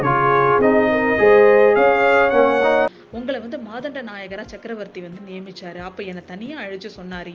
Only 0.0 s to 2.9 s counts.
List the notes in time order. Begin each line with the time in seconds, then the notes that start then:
0.00 C#3 F4 G#4 C#5
0.58 C4 D#4 D#5
0.91 A#4
1.18 G#3 G#4 C5
1.75 C#4 C#5 F5
2.30 A#3 C#4 F#5
2.62 D#4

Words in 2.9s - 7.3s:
உங்களை வந்து மாதண்ட நாயகரா சக்கரவர்த்தி வந்து நியமிச்சாரு. அப்ப என்னை தனியா அழைச்சு சொன்னாரு.